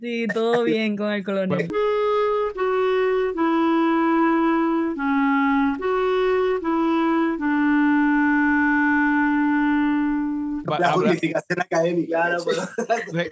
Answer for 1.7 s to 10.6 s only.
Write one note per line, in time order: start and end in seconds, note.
1.70 2.51 G#4
2.55 3.34 F#4
3.34 4.95 E4
4.95 5.76 C#4
5.78 6.59 F#4
6.60 7.38 E4
7.38 10.62 D4